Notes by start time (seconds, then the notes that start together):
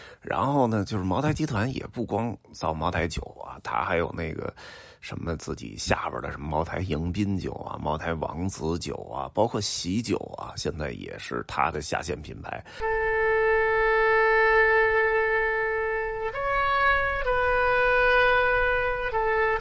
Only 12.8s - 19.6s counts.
12.80 A4
16.33 C#5
17.24 B4
19.12 A4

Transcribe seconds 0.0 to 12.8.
然后呢，就是茅台集团也不光造茅台酒啊，它还有那个。什么自己下边的什么茅台迎宾酒啊，茅台王子酒啊，包括喜酒啊，现在也是它的下线品牌。